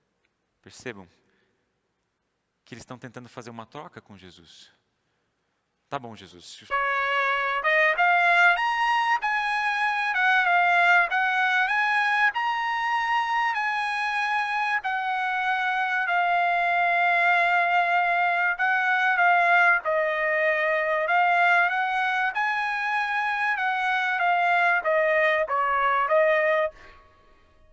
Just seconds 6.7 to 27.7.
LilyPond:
\new Staff \with { instrumentName = "trumpet" } { \time 4/4 \tempo 4 = 96 cis''4. dis''8 f''4 ais''4 | gis''4. fis''8 f''4 fis''4 | gis''4 ais''2 gis''4~ | gis''4 fis''2 f''4~ |
f''2. fis''4 | f''4 dis''2 f''4 | fis''4 gis''2 fis''4 | f''4 dis''4 cis''4 dis''4 | }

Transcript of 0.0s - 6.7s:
Percebam que eles estão tentando fazer uma troca com Jesus. Tá bom, Jesus,